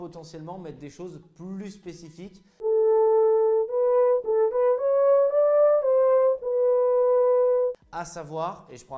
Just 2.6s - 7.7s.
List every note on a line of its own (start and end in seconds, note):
2.60 3.68 A4
3.68 4.22 B4
4.24 4.51 A4
4.51 4.77 B4
4.77 5.30 C#5
5.30 5.82 D5
5.82 6.36 C5
6.41 7.75 B4